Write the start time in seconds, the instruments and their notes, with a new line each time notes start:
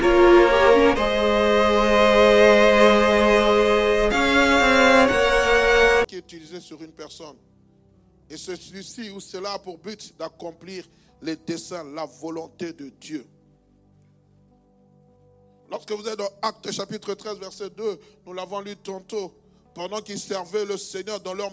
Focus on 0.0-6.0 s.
0.00 cello A#3, viola F4, violin A#4 C#5
0.50 viola G4
0.73 viola C#4
0.95 cello G#3, viola G#4, violin C5 D#5
4.10 cello C#4, violin C#5 F5
4.60 cello C4
5.07 cello A#3, viola A#4, violin F#5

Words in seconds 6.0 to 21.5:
qui est utilisée sur une personne. Et celui-ci ou cela a pour but d'accomplir les desseins, la volonté de Dieu. Lorsque vous êtes dans Acte chapitre 13, verset 2, nous l'avons lu tantôt, pendant qu'ils servaient le Seigneur dans leur